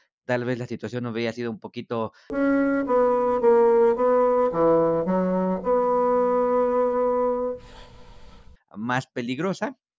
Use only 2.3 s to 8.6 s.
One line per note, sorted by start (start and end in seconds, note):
2.30 2.85 C#4
2.86 3.41 B3
3.41 3.95 A#3
3.95 4.50 B3
4.52 5.05 E3
5.05 5.60 F#3
5.63 7.56 B3